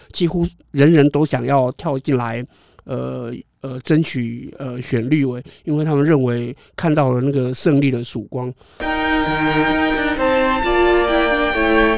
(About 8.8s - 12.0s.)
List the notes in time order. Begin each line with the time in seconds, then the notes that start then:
8.80 D#4 A#4 G5
9.26 D#3
9.70 D#4
9.95 D4
10.16 C4 C5 A5
10.62 A#3 F4 D5
11.07 E4 G5
11.30 D4
11.53 A3 E4 C#5